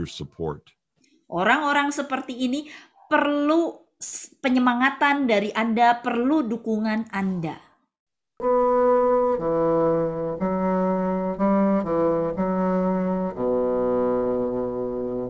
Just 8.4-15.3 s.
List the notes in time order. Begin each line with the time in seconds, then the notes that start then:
8.40 B3
9.38 E3
10.39 F#3
11.37 G3
11.83 E3
12.36 F#3
13.34 B2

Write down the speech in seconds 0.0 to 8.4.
your support. Orang-orang seperti ini perlu penyemangatan dari Anda, perlu dukungan Anda.